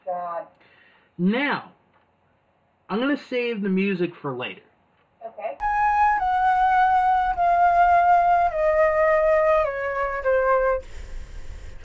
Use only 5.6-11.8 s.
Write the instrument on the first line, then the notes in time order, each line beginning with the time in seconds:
flute
5.60 G#5
6.18 F#5
7.35 F5
8.51 D#5
9.65 C#5
10.23 C5